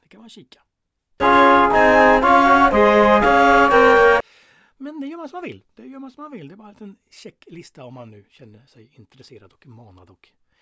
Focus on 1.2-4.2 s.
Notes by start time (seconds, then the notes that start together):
1.20 C#4 F4 G#4 C#5
1.71 C4 D#4 G#5
2.21 C#4 F4 C#5 F5
2.46 F#4
2.70 G#3 G#4 C5 D#5
3.20 C#4 C#5 F5
3.69 C4 A#4 G5
3.96 A#3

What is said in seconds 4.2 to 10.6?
Men det gör man som man vill. Det gör man som man vill. Det är bara en checklista om man nu känner sig intresserad och manad att